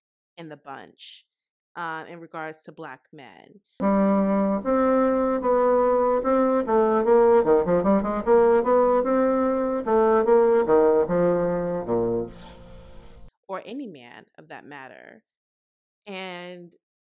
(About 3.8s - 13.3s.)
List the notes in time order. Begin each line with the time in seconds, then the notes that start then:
3.80 G3
4.64 C4
5.41 B3
6.23 C4
6.66 A3
7.04 A#3
7.44 D#3
7.65 F3
7.83 G3
8.02 G#3
8.25 A#3
8.63 B3
9.03 C4
9.85 A3
10.24 A#3
10.66 D#3
11.07 F3
11.85 A#2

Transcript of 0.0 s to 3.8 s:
in the bunch uh, in regards to black men